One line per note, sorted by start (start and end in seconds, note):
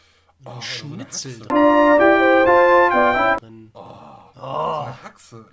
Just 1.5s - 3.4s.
1.50 1.97 D4
1.50 1.97 F4
1.50 2.19 D5
1.50 1.99 A#5
1.98 2.45 E4
1.98 2.44 G4
1.98 2.46 G5
2.19 2.90 C5
2.46 3.15 F4
2.46 2.93 F4
2.46 2.90 A5
2.90 3.15 B3
2.90 3.13 D5
2.90 3.37 G5
3.13 3.38 C#4
3.13 3.38 E4
3.13 3.37 E5